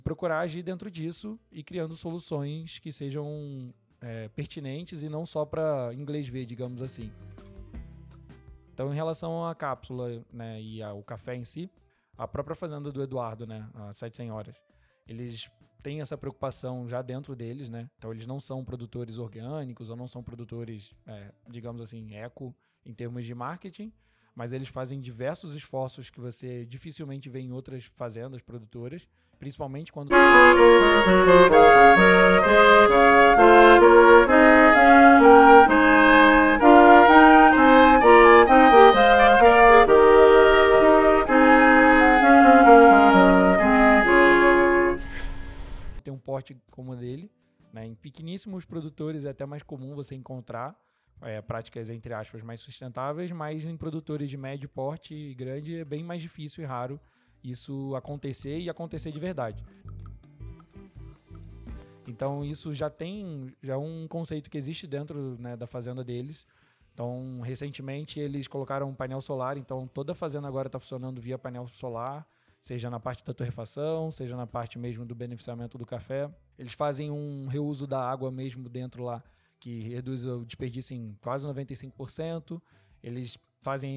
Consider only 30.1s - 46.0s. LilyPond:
<<
  \new Staff \with { instrumentName = "flute" } { \time 4/4 \tempo 4 = 129 cis''2. f''4 | dis''2 f''2 | cis''4 dis''4 f''4 g''4 | gis''2 f''4 g''4 |
gis''4 ais''8 gis''8 g''4 f''4~ | f''4 dis''2. | gis''4. fis''8 f''2 | dis''2 cis''2 | }
  \new Staff \with { instrumentName = "oboe" } { \time 4/4 gis'4 ais'4. c''8 cis''4~ | cis''4 c''4 cis''4 c''4 | ais'4 gis'2 ais'4 | c''2 ais'2 |
c''4 d''4 dis''4. d''16 c''16 | d''4 ais'2. | gis'2. ais'4~ | ais'4 gis'2. | }
  \new Staff \with { instrumentName = "clarinet" } { \time 4/4 f'2 fis'4 gis'4 | ais'4 gis'2 f'4~ | f'4 dis'4 cis'2 | dis'2 f'4 dis'4~ |
dis'4 f'4 dis'8 g'8 c''4 | ais'8 gis'8 g'2. | dis'2 cis'2~ | cis'4 c'4 f'2 | }
  \new Staff \with { instrumentName = "bassoon" } { \time 4/4 cis'8 b8 ais8 gis8 fis8 f8 dis8 cis8 | fis4 gis4 cis4 a4 | ais4 c'4 cis'4 ais4 | gis2 d'4 dis'4 |
c'4 ais4 c'8 ais8 gis4 | ais4 dis2 dis'4 | c'2 cis'8 c'8 ais8 gis8 | fis4 gis4 cis2 | }
>>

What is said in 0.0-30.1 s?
procurar agir dentro disso e criando soluções que sejam é, pertinentes e não só para inglês ver, digamos assim. Então, em relação à cápsula né, e ao café em si, a própria fazenda do Eduardo, né, a Sete Senhoras, eles têm essa preocupação já dentro deles, né? Então eles não são produtores orgânicos ou não são produtores, é, digamos assim, eco em termos de marketing, mas eles fazem diversos esforços que você dificilmente vê em outras fazendas produtoras, principalmente quando